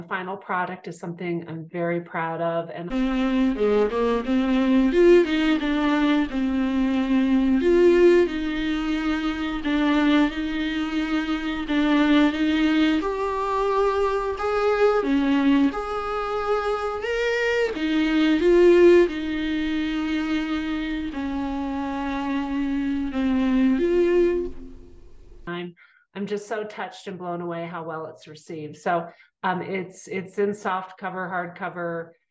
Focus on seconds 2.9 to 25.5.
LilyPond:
\new Staff \with { instrumentName = "viola" } { \time 4/4 \tempo 4 = 89 c'4 gis8 ais8 c'4 f'8 dis'8 | d'4 c'2 f'4 | dis'2 d'4 dis'4~ | dis'4 d'4 dis'4 g'4~ |
g'4 gis'4 cis'4 gis'4~ | gis'4 ais'4 dis'4 f'4 | dis'2. cis'4~ | cis'2 c'4 f'4 | }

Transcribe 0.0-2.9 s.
the final product is something I'm very proud of, and